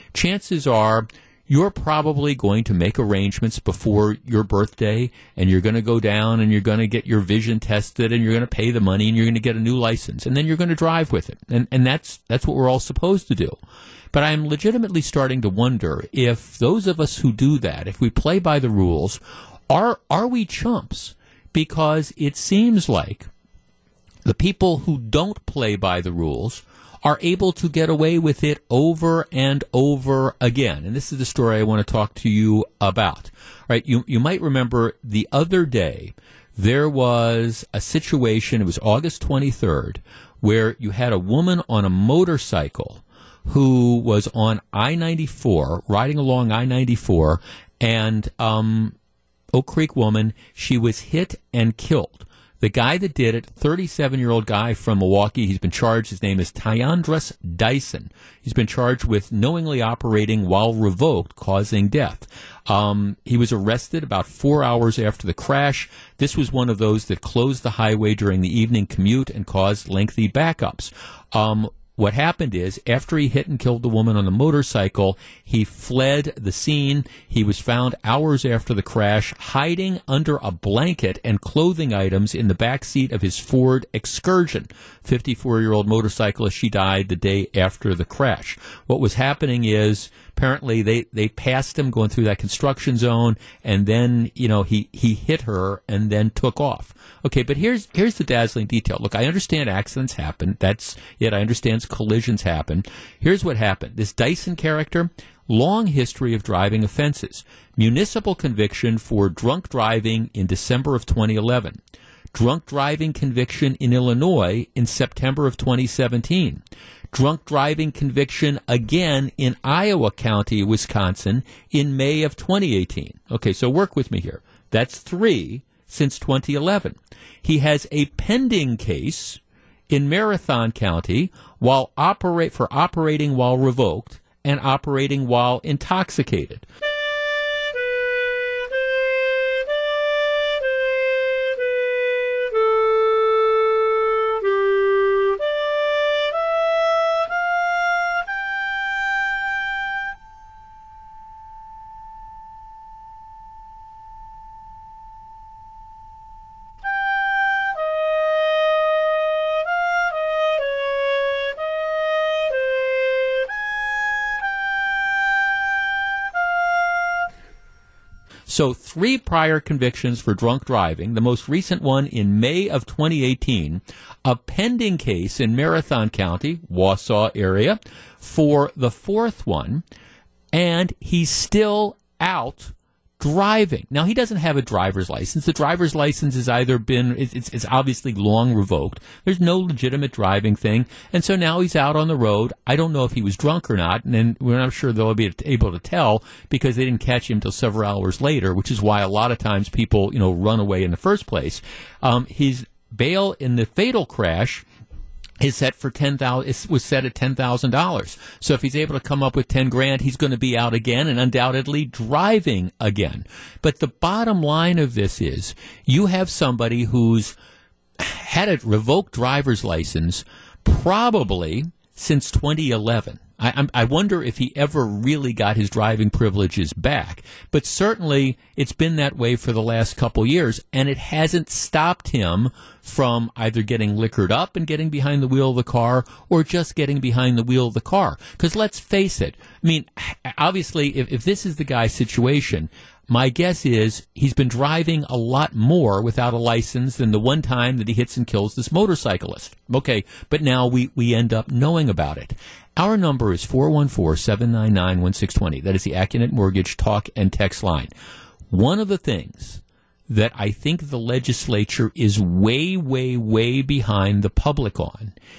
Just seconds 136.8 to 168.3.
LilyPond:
\new Staff \with { instrumentName = "clarinet" } { \time 4/4 \tempo 4 = 63 d''4 b'4 c''4 d''4 | c''4 b'4 a'2 | g'4 d''4 e''4 f''4 | g''2 a''2~ |
a''1~ | a''4 g''4 dis''2 | f''8 dis''8 cis''4 dis''4 c''4 | gis''4 g''2 f''4 | }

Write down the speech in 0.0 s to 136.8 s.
chances are you're probably going to make arrangements before your birthday and you're going to go down and you're going to get your vision tested and you're going to pay the money and you're going to get a new license and then you're going to drive with it. And, and that's, that's what we're all supposed to do. But I'm legitimately starting to wonder if those of us who do that, if we play by the rules, are, are we chumps? Because it seems like the people who don't play by the rules are able to get away with it over and over again. And this is the story I want to talk to you about. Right? You, you might remember the other day, there was a situation, it was August 23rd, where you had a woman on a motorcycle who was on I 94, riding along I 94, and um, Oak Creek woman, she was hit and killed. The guy that did it, 37 year old guy from Milwaukee, he's been charged. His name is Tyandras Dyson. He's been charged with knowingly operating while revoked, causing death. Um, he was arrested about four hours after the crash. This was one of those that closed the highway during the evening commute and caused lengthy backups. Um, what happened is, after he hit and killed the woman on the motorcycle, he fled the scene. He was found hours after the crash, hiding under a blanket and clothing items in the back seat of his Ford Excursion. 54 year old motorcyclist, she died the day after the crash. What was happening is, apparently they, they passed him going through that construction zone and then, you know, he, he hit her and then took off. Okay, but here's, here's the dazzling detail. Look, I understand accidents happen. That's it. I understand collisions happen. Here's what happened. This Dyson character, long history of driving offenses. Municipal conviction for drunk driving in December of 2011 drunk driving conviction in Illinois in September of 2017 drunk driving conviction again in Iowa County, Wisconsin in May of 2018. Okay, so work with me here. That's three since 2011. He has a pending case in Marathon County while operate for operating while revoked and operating while intoxicated.